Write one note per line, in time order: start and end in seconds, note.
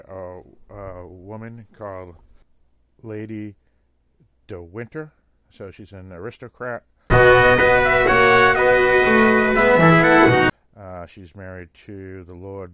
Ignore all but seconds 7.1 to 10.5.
7.10 7.56 B2
7.10 7.58 B3
7.10 7.57 F#4
7.10 7.81 D#5
7.56 8.05 B3
7.56 9.56 F#4
7.56 8.05 B4
7.84 8.07 E5
8.06 8.55 A#3
8.06 8.55 C#5
8.06 8.55 F#5
8.55 9.04 B3
8.55 9.79 B4
8.55 9.52 D#5
9.05 9.54 A3
9.54 9.77 G#3
9.54 9.80 B3
9.54 10.02 E5
9.77 9.99 E3
9.77 10.29 E4
9.77 9.91 A4
9.91 10.02 G#4
9.99 10.23 B3
9.99 10.27 A4
9.99 10.50 F#5
10.26 10.50 B2
10.26 10.50 D#4
10.26 10.50 F#4